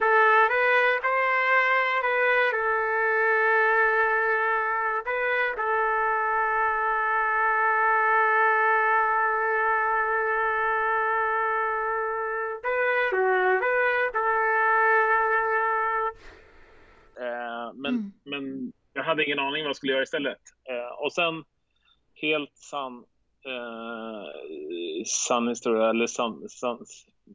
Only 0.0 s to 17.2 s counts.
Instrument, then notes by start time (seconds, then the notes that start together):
trumpet
0.00 A4
0.49 B4
1.03 C5
2.02 B4
2.52 A4
5.05 B4
5.57 A4
12.63 B4
13.12 F#4
13.60 B4
14.14 A4